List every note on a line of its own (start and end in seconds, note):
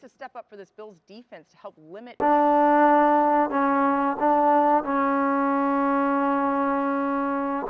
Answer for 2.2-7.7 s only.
2.20 3.50 D4
3.50 4.16 C#4
4.19 4.83 D4
4.83 7.66 C#4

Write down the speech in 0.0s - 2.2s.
to step up for this Bills defense to help limit